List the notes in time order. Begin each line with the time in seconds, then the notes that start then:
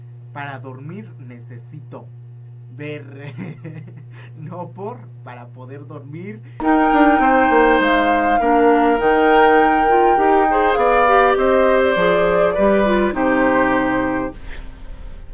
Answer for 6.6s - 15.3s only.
6.60 D#4 A#4 G5
6.93 D4
7.18 C4 C5
7.49 A#3
7.79 G#3 F5
8.39 A#3 D4 A#4
8.97 D#3 D#4 G5
9.88 F4
10.16 D#4 G4
10.49 G#4 C5
10.73 B3 D5 F5
11.07 G4
11.36 C4 C5 D#5
11.82 D5
11.95 F3 G#4
12.54 G3 G4 B4
12.85 F4
13.12 C3 D#4 G4 C5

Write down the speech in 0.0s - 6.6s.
para dormir necesito ver, no por, para poder dormir,